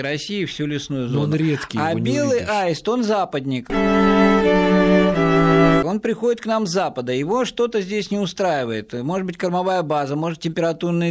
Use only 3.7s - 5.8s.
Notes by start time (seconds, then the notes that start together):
3.70 G3 C#4 A4 E5
4.42 F#3 D4 D5
5.12 E3 C#4 G4 E5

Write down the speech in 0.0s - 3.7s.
России, всю лесную зону. Но он редкий, А белый аист, он западник,